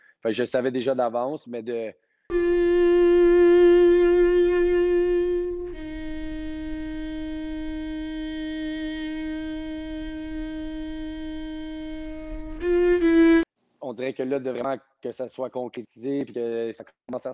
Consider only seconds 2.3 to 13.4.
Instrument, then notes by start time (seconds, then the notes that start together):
viola
2.30 F4
5.72 D#4
12.61 F4
13.01 E4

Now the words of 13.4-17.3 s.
on dirait que là, de vraiment que ça soit concrétisé, puis que ça commence à